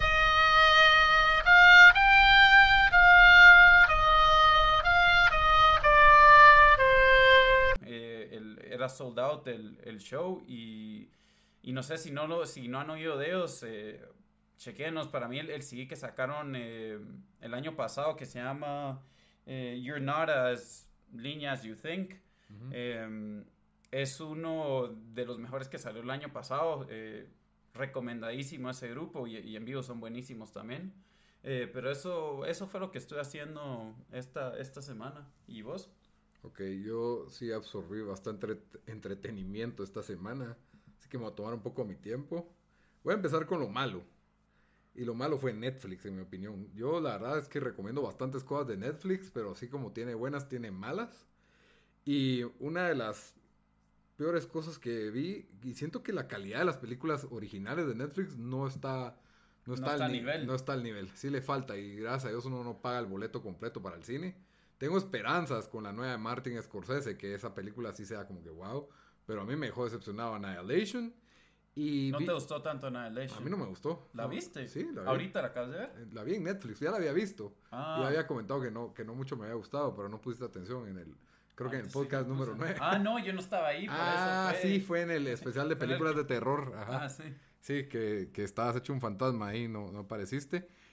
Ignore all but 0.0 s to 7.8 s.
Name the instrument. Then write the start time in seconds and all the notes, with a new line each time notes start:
oboe
0.00 D#5
1.45 F5
1.94 G5
2.91 F5
3.88 D#5
4.83 F5
5.30 D#5
5.82 D5
6.77 C5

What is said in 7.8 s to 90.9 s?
Eh, era sold out el, el show y, y, no sé si no, lo, si no han oído de ellos, eh, chequenos. Para mí el, el CD que sacaron eh, el año pasado que se llama You're Not As Lean As You Think. Em, es uno de los mejores que salió el año pasado. recomendadísimo ese grupo y, y en vivo son buenísimos también. Eh, pero eso, eso fue lo que estoy haciendo esta, esta semana. ¿Y vos? Ok, yo sí absorbí bastante entretenimiento esta semana, así que me voy a tomar un poco mi tiempo. Voy a empezar con lo malo. Y lo malo fue Netflix, en mi opinión. Yo la verdad es que recomiendo bastantes cosas de Netflix, pero así como tiene buenas, tiene malas. Y una de las peores cosas que vi, y siento que la calidad de las películas originales de Netflix no está no está, al nivel. No está al nivel. Sí le falta y gracias a Dios uno no paga el boleto completo para el cine. Tengo esperanzas con la nueva de Martin Scorsese que esa película sí sea como que wow. Pero a mí me dejó decepcionado Annihilation. Y ¿No te gustó tanto Annihilation? A mí no me gustó. ¿La viste? Sí, la vi. ¿Ahorita la acabas de ver? Eh, la vi en Netflix, ya la había visto. Ah. Y había comentado que no, que no mucho me había gustado, pero no pusiste atención en el... Creo que en el podcast número 9. Ah, no, yo no estaba ahí, por ah, sí, fue en el especial de películas de terror. Ajá. Ah, sí. Sí, que, que estabas hecho un fantasma ahí, no, no apareciste.